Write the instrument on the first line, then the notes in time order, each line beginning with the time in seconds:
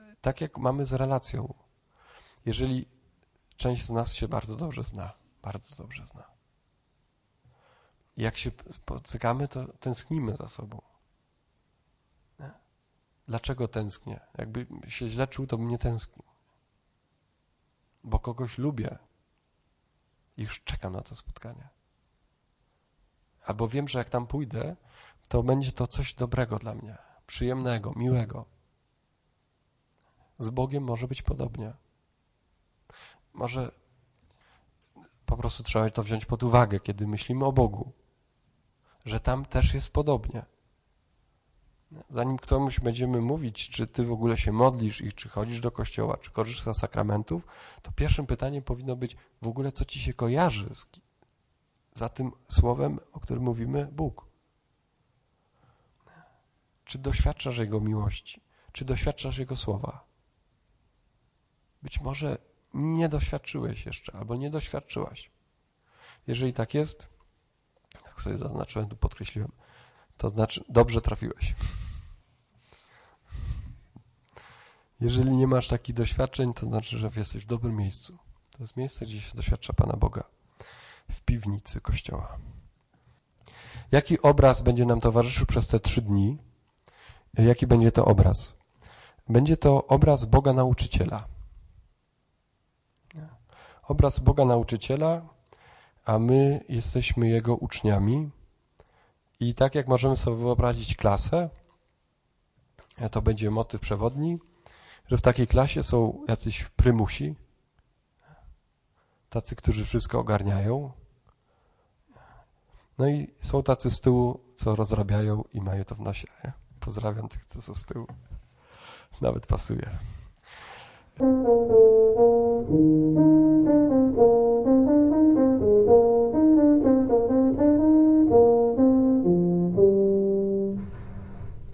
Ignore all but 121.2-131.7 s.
tuba
121.20 C4
121.44 A#3
121.69 A3
122.16 A#3
122.69 D#3
123.15 D#4
123.65 D4
123.89 C4
124.17 A#3
124.64 C4
124.86 D4
125.10 D#4
125.35 C4
125.60 G#3
125.86 A#3
126.33 D#4
126.56 D4
126.83 C4
127.09 A#3
127.28 C4
127.57 D4
127.78 D#4
128.30 A#3
128.77 C4
129.24 F3
129.76 G3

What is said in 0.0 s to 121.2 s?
tak, jak mamy z relacją. Jeżeli część z nas się bardzo dobrze zna, bardzo dobrze zna. Jak się spotykamy, to tęsknimy za sobą. Dlaczego tęsknię? Jakby się źle czuł, to bym nie tęsknił. Bo kogoś lubię i już czekam na to spotkanie. Albo wiem, że jak tam pójdę, to będzie to coś dobrego dla mnie, przyjemnego, miłego. Z Bogiem może być podobnie. Może po prostu trzeba to wziąć pod uwagę, kiedy myślimy o Bogu, że tam też jest podobnie. Zanim komuś będziemy mówić, czy ty w ogóle się modlisz i czy chodzisz do kościoła, czy korzystasz z sakramentów, to pierwszym pytaniem powinno być w ogóle, co ci się kojarzy z, za tym słowem, o którym mówimy, Bóg. Czy doświadczasz Jego miłości? Czy doświadczasz Jego słowa? Być może nie doświadczyłeś jeszcze, albo nie doświadczyłaś. Jeżeli tak jest, jak sobie zaznaczyłem, tu podkreśliłem, to znaczy dobrze trafiłeś. Jeżeli nie masz takich doświadczeń, to znaczy, że jesteś w dobrym miejscu. To jest miejsce, gdzie się doświadcza Pana Boga. W piwnicy Kościoła. Jaki obraz będzie nam towarzyszył przez te trzy dni? Jaki będzie to obraz? Będzie to obraz Boga Nauczyciela. Obraz Boga Nauczyciela, a my jesteśmy Jego uczniami. I tak jak możemy sobie wyobrazić klasę, to będzie motyw przewodni, że w takiej klasie są jacyś prymusi, tacy, którzy wszystko ogarniają. No i są tacy z tyłu, co rozrabiają i mają to w nosie. Pozdrawiam tych, co są z tyłu. Nawet pasuje.